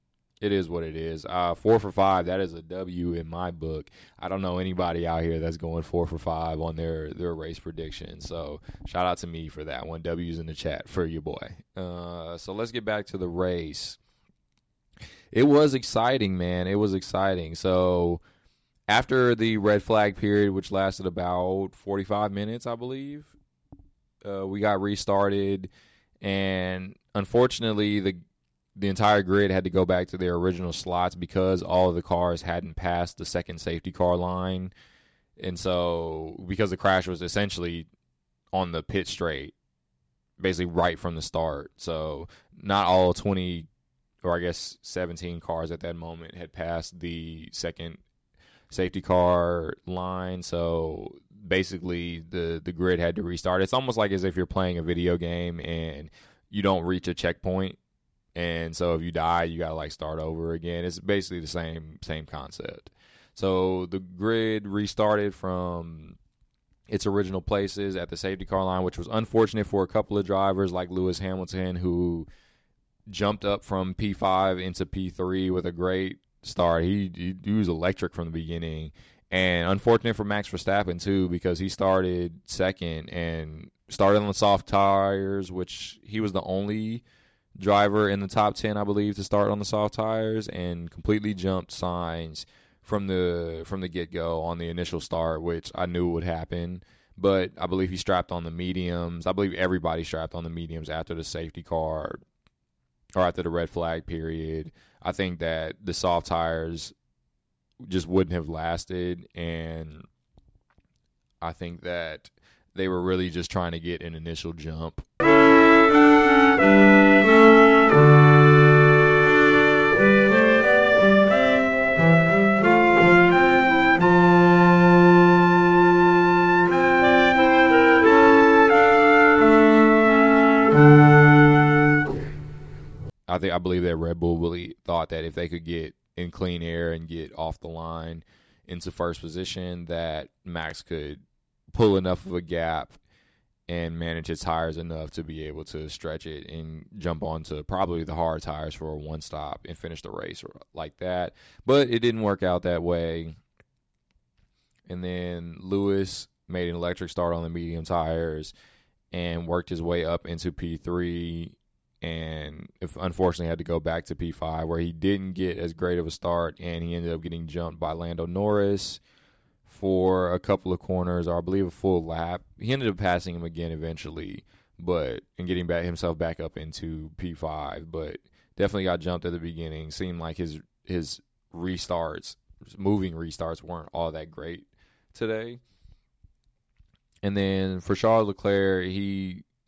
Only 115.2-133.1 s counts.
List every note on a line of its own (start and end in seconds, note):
115.20 115.88 C#4
115.20 115.87 E4
115.20 116.57 A4
115.20 115.90 E5
115.88 116.56 D4
115.88 116.22 D4
115.88 116.58 F#5
116.23 116.56 C#4
116.57 117.23 G3
116.57 117.24 D4
116.57 117.24 B4
116.57 117.90 E5
117.23 117.90 A3
117.23 117.91 C#4
117.23 119.94 A4
117.90 119.25 D3
117.90 119.94 F#4
117.90 121.27 D5
119.25 119.92 D4
119.94 120.30 G3
119.94 122.62 G4
119.94 120.30 B4
120.30 120.61 A3
120.30 120.63 C5
120.61 120.95 B3
120.61 121.62 D5
120.99 121.29 G3
121.29 121.96 C4
121.29 122.63 E5
121.62 127.01 C5
121.97 122.30 E3
122.30 122.62 G3
122.62 122.96 A3
122.62 123.63 F4
122.62 123.30 F5
123.00 123.32 F3
123.31 123.97 C4
123.31 123.98 G5
123.66 123.99 E4
123.97 126.67 F3
123.97 127.34 F4
123.97 126.69 A5
126.69 128.03 C4
126.69 128.05 G5
127.01 127.35 D5
127.34 128.69 E4
127.34 127.69 C5
127.70 128.01 A#4
128.01 128.71 C#4
128.01 132.05 A4
128.01 128.69 A5
128.69 130.04 D4
128.69 129.38 D4
128.69 129.36 F5
129.39 130.72 A3
129.39 130.74 E5
130.04 130.72 C#4
130.72 132.07 D3
130.72 132.07 D4
130.72 132.10 F#5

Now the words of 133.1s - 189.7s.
I think I believe that Red Bull really thought that if they could get in clean air and get off the line into first position, that Max could pull enough of a gap and manage his tires enough to be able to stretch it and jump onto probably the hard tires for a one stop and finish the race like that. But it didn't work out that way. And then Lewis made an electric start on the medium tires and worked his way up into P3 and if unfortunately had to go back to P5 where he didn't get as great of a start and he ended up getting jumped by Lando Norris for a couple of corners or I believe a full lap. He ended up passing him again eventually, but and getting back himself back up into P5, but definitely got jumped at the beginning. Seemed like his his restarts, moving restarts weren't all that great today. And then for Charles Leclerc, he